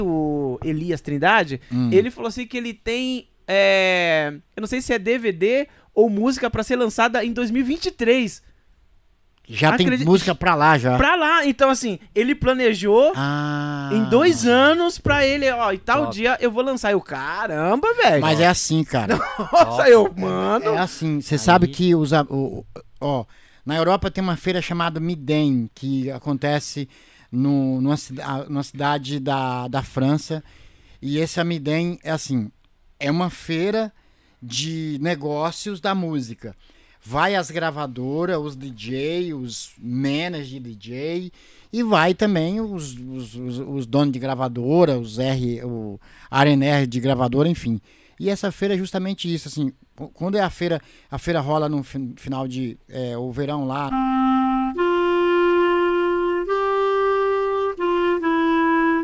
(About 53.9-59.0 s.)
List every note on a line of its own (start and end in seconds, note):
53.90 54.75 C4
54.75 56.46 F4
56.46 57.74 G4
57.77 58.20 F4
58.20 59.04 E4